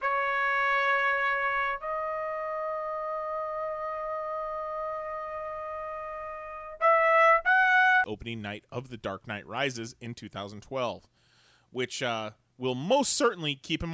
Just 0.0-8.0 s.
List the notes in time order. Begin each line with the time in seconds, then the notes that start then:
0.01 C#5
1.80 D#5
6.80 E5
7.44 F#5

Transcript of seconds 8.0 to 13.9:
opening night of The Dark Knight Rises in 2012, which uh, will most certainly keep him